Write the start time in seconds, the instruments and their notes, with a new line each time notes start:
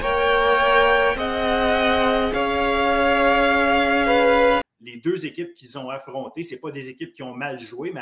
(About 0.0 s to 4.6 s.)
0.00 cello A#3, viola A#4, violin C#5 G5
1.15 cello C4, viola G#4, violin D#5 F#5
2.33 cello C#4, violin C#5 F5
4.06 violin B4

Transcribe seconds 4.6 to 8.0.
les deux équipes qu'ils ont affrontées, ce pas des équipes qui ont mal joué, mais